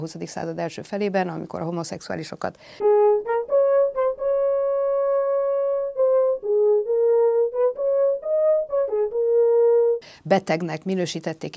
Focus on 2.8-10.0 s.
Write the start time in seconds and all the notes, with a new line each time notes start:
2.80 G#4
3.25 A#4
3.48 C#5
3.94 C5
4.18 C#5
5.95 C5
6.42 G#4
6.85 A#4
7.52 B4
7.75 C#5
8.22 D#5
8.69 C#5
8.88 G#4
9.11 A#4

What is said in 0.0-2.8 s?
20. század első felében, amikor a homoszexuálisokat